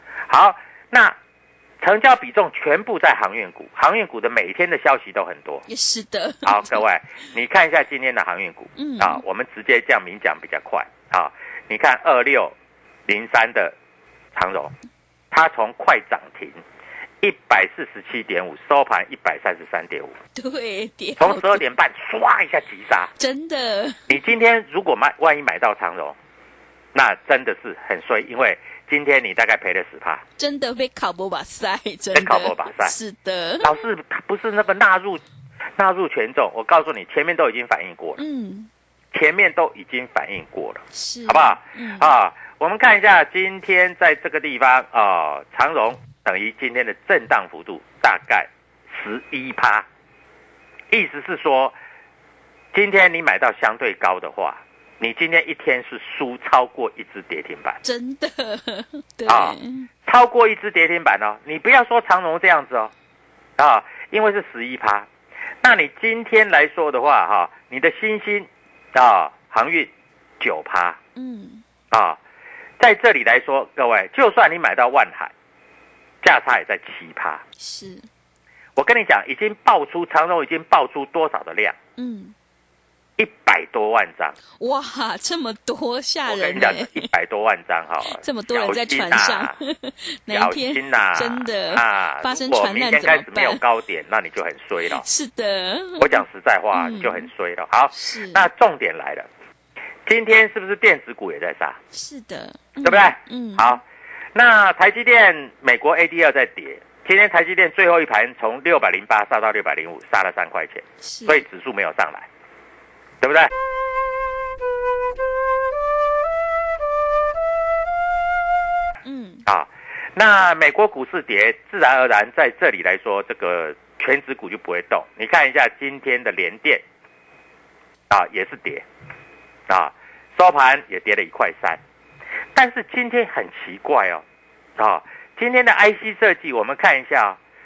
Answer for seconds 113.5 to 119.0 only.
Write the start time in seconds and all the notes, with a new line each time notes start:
113.50 C5
114.59 B4
115.17 C5
115.71 D5
116.23 E5
116.79 D5
117.34 E5
117.84 F5